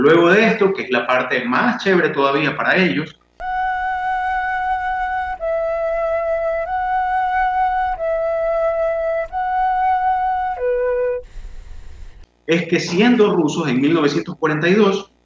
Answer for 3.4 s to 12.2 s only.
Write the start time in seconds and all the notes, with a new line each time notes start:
3.40 F#5
5.39 E5
6.65 F#5
7.97 E5
9.30 F#5
10.57 B4